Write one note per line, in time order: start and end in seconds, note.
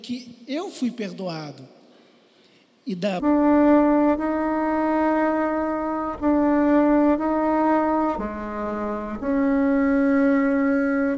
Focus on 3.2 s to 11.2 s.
3.20 4.17 D4
4.17 6.17 D#4
6.20 7.18 D4
7.18 8.18 D#4
8.18 9.18 G#3
9.20 11.17 C#4